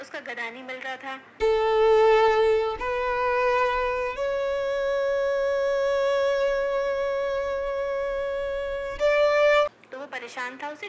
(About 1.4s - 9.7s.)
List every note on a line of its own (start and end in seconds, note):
1.40 2.76 A4
2.79 4.16 B4
4.16 8.98 C#5
8.99 9.68 D5